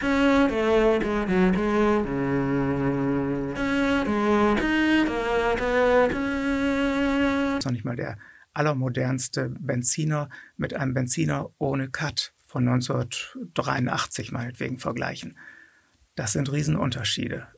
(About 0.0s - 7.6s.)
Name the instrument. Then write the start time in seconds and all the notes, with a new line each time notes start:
cello
0.01 C#4
0.49 A3
1.02 G#3
1.27 F#3
1.55 G#3
2.04 C#3
3.55 C#4
4.06 G#3
4.60 D#4
5.06 A#3
5.58 B3
6.12 C#4